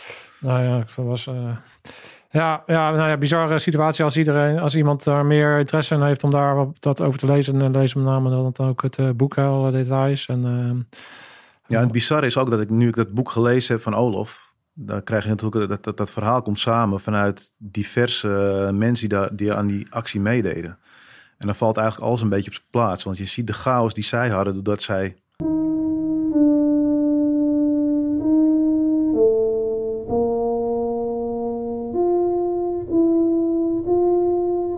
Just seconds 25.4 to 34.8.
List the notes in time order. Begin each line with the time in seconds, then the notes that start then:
25.40 D#4
26.31 D4
28.20 D#4
29.13 A3
30.09 A#3
31.93 F4
32.90 E4
33.85 F4